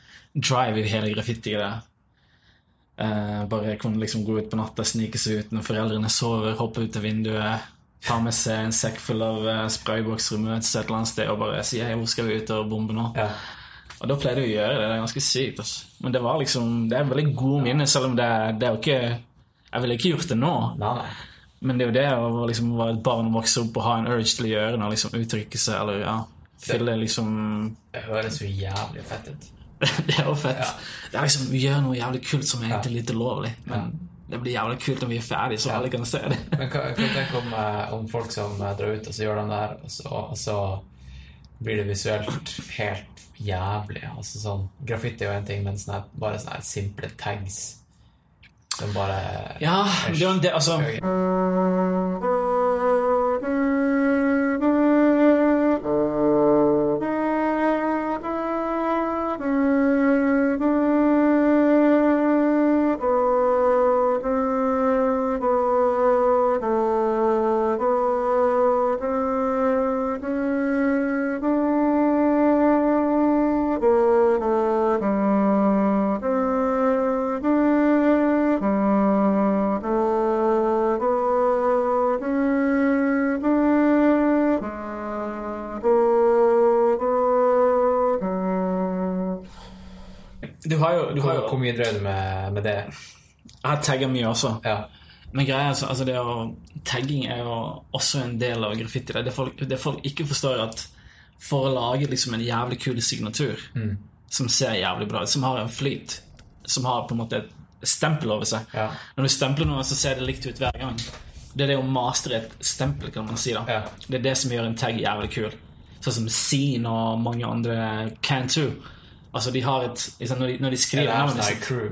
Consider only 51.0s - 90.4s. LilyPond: \new Staff \with { instrumentName = "bassoon" } { \time 4/4 \tempo 4 = 50 fis4 b4 cis'4 d'4 | d4 dis'4 e'4 cis'4 | d'2 b4 c'4 | b4 a4 b4 c'4 |
cis'4 d'2 ais8 a8 | g4 c'4 d'4 g4 | a4 b4 cis'4 d'4 | gis4 ais4 b4 fis4 | }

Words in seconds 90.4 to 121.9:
du har jo, du har jo hvor mye drev du med, med det? Jeg har tagga mye også. Ja. Men greia altså, altså det å, tagging er jo også en del av graffiti. Det, folk, det folk ikke forstår, at for å lage liksom en jævlig kul signatur som ser jævlig bra ut, som har en flyt, som har på en måte et stempel over seg Ja. Når du stempler noe, så ser det likt ut hver gang. Det er det å mastre et stempel, kan man si. da Ja. Det er det som gjør en tag jævlig kul. Sånn som Scene og mange andre can too. Altså, de har et liksom, når, de, når de skriver Eller er navnet sånn crew